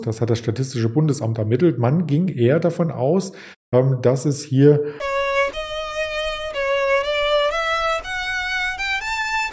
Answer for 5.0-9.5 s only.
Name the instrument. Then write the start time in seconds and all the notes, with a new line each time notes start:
violin
5.00 C#5
5.53 D#5
6.53 C#5
7.03 D5
7.51 E5
8.04 F#5
8.78 G5
9.00 A5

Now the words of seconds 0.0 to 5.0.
Das hat das Statistische Bundesamt ermittelt. Man ging eher davon aus, dass es hier